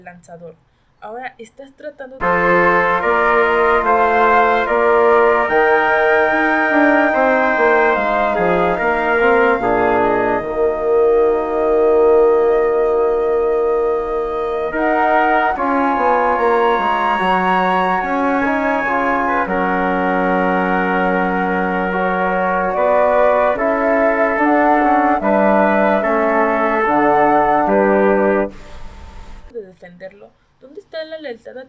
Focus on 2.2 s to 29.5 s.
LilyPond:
<<
  \new Staff \with { instrumentName = "flute" } { \time 4/4 \tempo 4 = 73 c''4 d''8 dis''8 f''4 d''4 | g''2. f''4~ | f''4. dis''2~ dis''8~ | dis''2.~ dis''16 fis''8.~ |
fis''16 gis''4 ais''2 gis''8.~ | gis''4 fis''2. | cis''4 d''4 e''4 fis''4 | e''2 fis''4 b'4 | }
  \new Staff \with { instrumentName = "trumpet" } { \time 4/4 a'4 ais'4 c''4 ais'4~ | ais'2 c''4. gis'8 | ais'4 gis'4 fis'2~ | fis'2.~ fis'16 ais'8.~ |
ais'16 cis''2.~ cis''8.~ | cis''8. b'16 ais'2.~ | ais'4 b'4 a'2 | b'4 a'2 g'4 | }
  \new Staff \with { instrumentName = "trombone" } { \time 4/4 f'1 | dis'1~ | dis'8 c'8 d'4 ais2~ | ais2.~ ais16 dis'8.~ |
dis'16 f'2 fis'4. dis'16~ | dis'16 f'8. cis'2. | fis'2 e'4 d'8 cis'8 | d'4 cis'4 d'2 | }
  \new Staff \with { instrumentName = "bassoon" } { \time 4/4 f4 ais4 a4 ais4 | dis4 dis'8 d'8 c'8 ais8 gis8 f8 | ais4 ais,4 dis2~ | dis2.~ dis16 dis'8.~ |
dis'16 cis'8 b8 ais8 gis8 fis4 cis'8.~ | cis'16 cis8. fis2.~ | fis4 b4 cis'4 d'4 | g4 a4 d4 g4 | }
>>